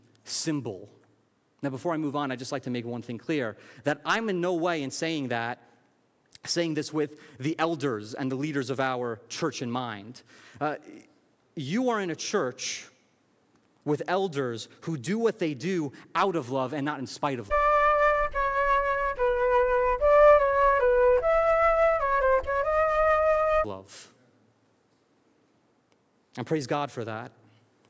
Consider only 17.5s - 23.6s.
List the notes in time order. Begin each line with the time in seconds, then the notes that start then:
17.50 D5
18.33 C#5
19.17 B4
20.00 D5
20.38 C#5
20.79 B4
21.21 E5
22.00 C#5
22.20 C5
22.45 C#5
22.63 D#5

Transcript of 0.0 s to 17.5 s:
cymbal. Now, before I move on, I'd just like to make one thing clear that I'm in no way in saying that, saying this with the elders and the leaders of our church in mind. Uh, you are in a church with elders who do what they do out of love and not in spite of